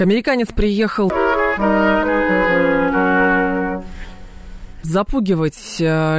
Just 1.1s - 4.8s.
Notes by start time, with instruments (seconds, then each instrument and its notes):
1.10 bassoon E4, clarinet G4, oboe A#4, flute C#5
1.31 clarinet G#4, oboe G#4
1.56 bassoon G3, clarinet D#4, oboe A#4, flute D#5
2.00 bassoon G#3, flute B4
2.06 oboe G#4
2.28 bassoon F#3
2.47 bassoon F3, clarinet C#4
2.91 bassoon F#3, oboe F#4, flute A#4